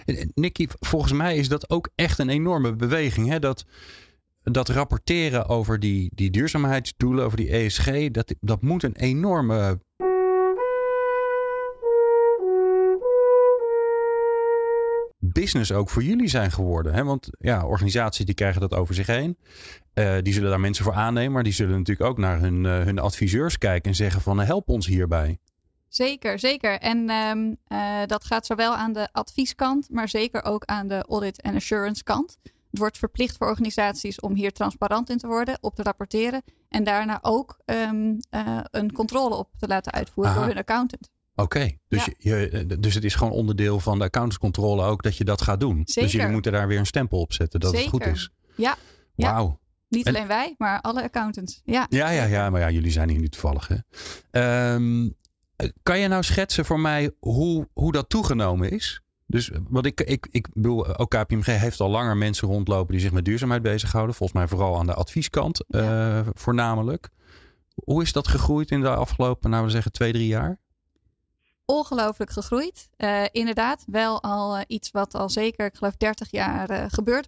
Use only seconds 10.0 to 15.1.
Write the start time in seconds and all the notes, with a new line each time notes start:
10.00 F#4
10.56 B4
11.82 A#4
12.38 F#4
13.01 B4
13.59 A#4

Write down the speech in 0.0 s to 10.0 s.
Nicky, volgens mij is dat ook echt een enorme beweging. Hè? Dat, dat rapporteren over die, die duurzaamheidsdoelen, over die ESG, dat, dat moet een enorme